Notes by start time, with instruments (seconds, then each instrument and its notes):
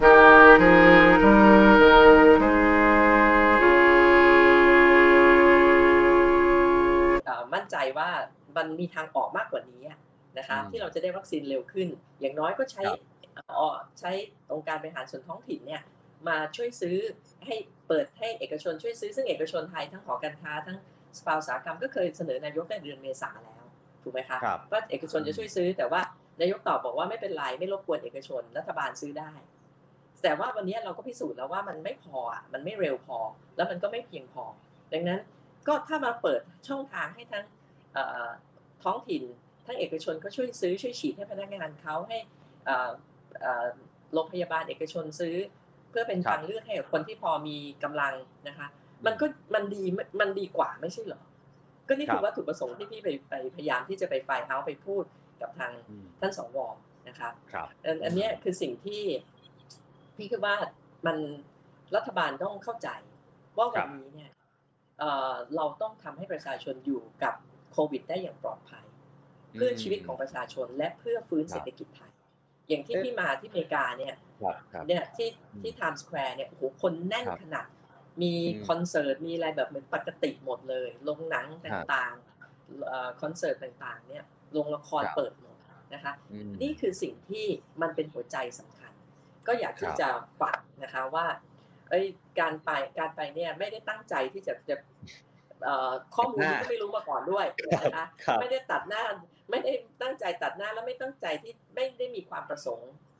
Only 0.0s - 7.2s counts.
0.00 bassoon D#3, clarinet D#4, oboe G4, flute A#4
0.58 bassoon F3, oboe G#4
1.19 bassoon G3, oboe A#4
1.79 bassoon D#3
2.38 bassoon G#3, oboe G#4, flute C5
3.58 bassoon C#3, clarinet F4, flute C#5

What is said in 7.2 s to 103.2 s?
มั่นใจว่ามันมีทางออกมากกว่านี้อะนะคะอืมที่เราจะได้วัคซีนเร็วขึ้นอย่างน้อยก็ใช้ครับเอ่อใช้องค์การบริหารส่วนท้องถิ่นเนี่ยมาช่วยซื้อให้เปิดให้เอกชนช่วยซื้อ ซึ่งเอกชนไทยทั้งหอการค้าทั้งสภาอุตสาหกรรมก็เคยเสนอนายกในเดือนเมษาแล้วถูกไหมคะครับว่าเอกชนจะช่วยซื้อ แต่ว่านายกตอบบอกว่าไม่เป็นไรไม่รบกวนเอกชนรัฐบาลซื้อได้แต่ว่าวันนี้เราก็พิสูจน์แล้วว่ามันไม่พออะมันไม่เร็วพอแล้วมันก็ไม่เพียงพอดังนั้นก็ถ้ามาเปิดช่องทางให้ทั้งเอ่อท้องถิ่นทั้งเอกชนก็ช่วยซื้อช่วยฉีดให้พนักงานเขาให้เอ่อเอ่อโรงพยาบาลเอกชนซื้อเพื่อเป็นครับทางเลือกให้กับคนที่พอมีกำลังนะคะมันก็มันดีมันดีกว่าไม่ใช่เหรอก็นี่คือครับวัตถุประสงค์ที่พี่ไปไปพยายามที่จะไปไฟล์เอาไปพูดกับทางอืมท่านสวนะคะครับอันอันเนี้ยคือสิ่งที่พี่คิดว่ามันรัฐบาลต้องเข้าใจว่าวันนี้เนี่ยเอ่อเราต้องทำให้ประชาชนอยู่กับโควิด ได้อย่างปลอดภัยเพื่อชีวิตของประชาชนและเพื่อฟื้นเศรษฐกิจไทยอย่างที่เอ๊ะพี่มาที่อเมริกาเนี่ยครับครับเนี่ยที่อืมที่ไทม์สแควร์เนี่ยโอ้โหคนแน่นครับขนาดมีอืมคอนเสิร์ตมีอะไรแบบเหมือนปกติหมดเลยโรงหนังต่างๆเอ่อคอนเสิร์ตต่างๆเนี่ยโรงละครครับเปิดหมดนะคะอืมนี่คือสิ่งที่มันเป็นหัวใจสำคัญก็อยากที่ครับจะฝากนะคะว่าเอ้ยการไปการไปเนี่ยไม่ได้ตั้งใจที่จะจะเอ่อข้อมูลที่ไม่รู้มาก่อนด้วยนะคะครับไม่ได้ตัดหน้าไม่ได้ตั้งใจตัดหน้าแล้วไม่ตั้งใจที่ไม่ได้มีความประสงค์